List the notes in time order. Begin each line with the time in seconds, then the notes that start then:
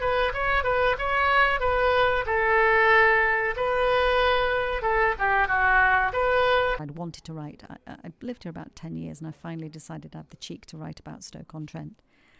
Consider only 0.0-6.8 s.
0.00 B4
0.33 C#5
0.63 B4
0.98 C#5
1.60 B4
2.26 A4
3.56 B4
4.82 A4
5.18 G4
5.47 F#4
6.12 B4